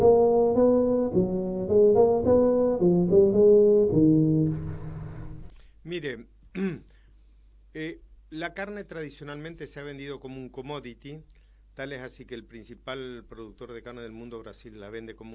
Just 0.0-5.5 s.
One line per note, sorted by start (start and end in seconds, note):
0.00 0.55 A#3
0.55 1.11 B3
1.14 1.68 F#3
1.68 1.95 G#3
1.95 2.23 A#3
2.25 2.79 B3
2.79 3.07 F3
3.10 3.32 G3
3.32 3.88 G#3
3.92 4.48 D#3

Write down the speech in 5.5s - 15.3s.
Mire, eh, la carne tradicionalmente se ha vendido como un commodity, tal es así que el principal productor de carne del mundo, Brasil, la vende como